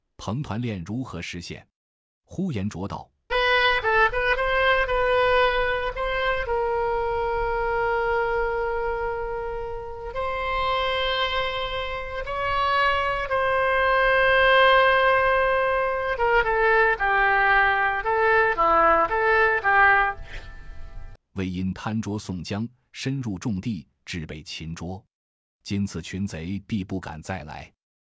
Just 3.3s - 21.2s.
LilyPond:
\new Staff \with { instrumentName = "oboe" } { \time 4/4 \tempo 4 = 114 b'4 a'8 b'8 c''4 b'4~ | b'4 c''4 ais'2~ | ais'1~ | ais'4 c''2.~ |
c''4 cis''2 c''4~ | c''1~ | c''8 ais'8 a'4 g'2 | a'4 e'4 a'4 g'4 | }